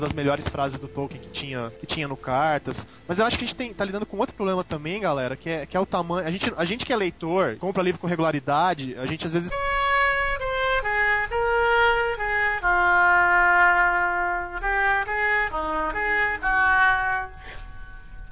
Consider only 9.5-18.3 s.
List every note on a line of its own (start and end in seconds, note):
9.50 10.39 C#5
10.39 10.82 C5
10.82 11.27 G#4
11.31 12.17 A#4
12.17 12.61 G#4
12.61 14.61 F4
14.61 15.05 G4
15.06 15.50 G#4
15.50 15.93 D#4
15.93 16.37 G#4
16.42 17.31 F#4